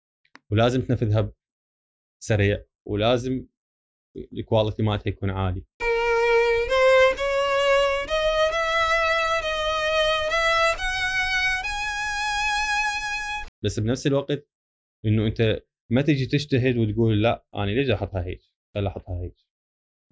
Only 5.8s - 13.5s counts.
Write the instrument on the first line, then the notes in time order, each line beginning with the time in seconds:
violin
5.80 A#4
6.68 C5
7.17 C#5
8.07 D#5
8.51 E5
9.41 D#5
10.29 E5
10.77 F#5
11.63 G#5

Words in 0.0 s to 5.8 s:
ولازم تنفذها سريع ولازم ال quality مالتها يكون عالي.